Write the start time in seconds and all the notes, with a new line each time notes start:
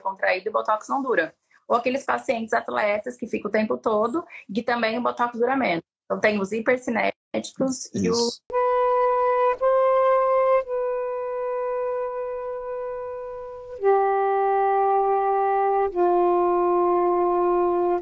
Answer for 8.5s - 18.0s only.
8.50 B4
9.60 C5
10.63 B4
13.79 G4
15.90 F4